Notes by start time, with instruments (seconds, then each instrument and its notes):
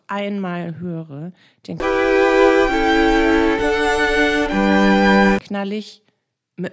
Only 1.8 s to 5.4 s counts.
1.80 cello E4, viola G4, violin B4 G5
2.67 cello C#4, viola E4, violin A4
3.58 viola D4, cello D4, violin F#5
4.48 cello G3, violin B4 G5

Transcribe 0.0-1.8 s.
einmal höre, dann